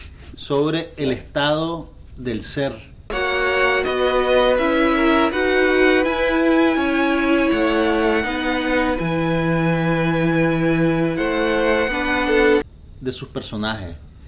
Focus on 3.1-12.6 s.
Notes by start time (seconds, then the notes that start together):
3.10 A#3 F#4 C#5 F#5
3.83 B3 B4 D#5
4.57 C#4 E4 E5
4.95 A#4
5.31 D#4 F#4 B4 F#5
6.04 E4 G#5
6.76 C#4 C#5
7.51 A3 F#5
8.23 B3 D#4 B4
8.97 E3 E4 G#5
11.16 A3 C5 F#5
11.87 B3 D4 B4
12.27 A4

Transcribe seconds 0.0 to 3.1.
sobre el estado del ser